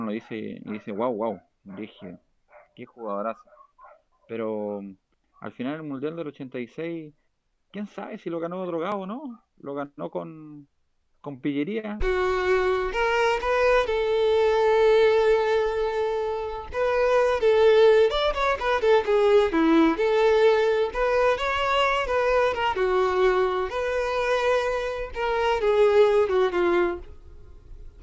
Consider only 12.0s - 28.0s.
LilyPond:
\new Staff \with { instrumentName = "violin" } { \time 4/4 \tempo 4 = 128 fis'2 ais'4 b'4 | a'1~ | a'2 b'4. a'8~ | a'4 d''8 cis''8 b'8 a'8 gis'4 |
e'4 a'2 b'4 | cis''4. b'4 ais'8 fis'4~ | fis'4 b'2. | ais'4 gis'4. fis'8 f'4 | }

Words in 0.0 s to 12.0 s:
lo dice y dice, wow, wow, rígido, qué jugadorazo. Pero al final el Mundial del 86 quién sabe si lo ganó drogado o no. Lo ganó con, con pillería.